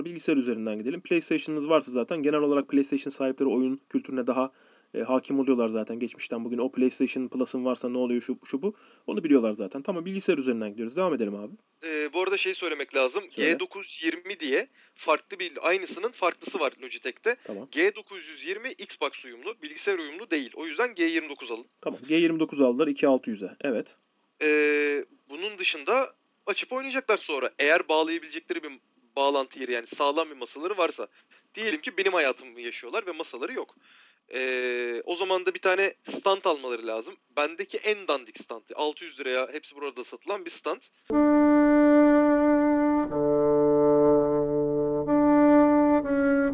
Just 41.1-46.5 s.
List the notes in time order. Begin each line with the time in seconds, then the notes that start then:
41.10 D4
43.09 D3
45.05 D4
46.03 C#4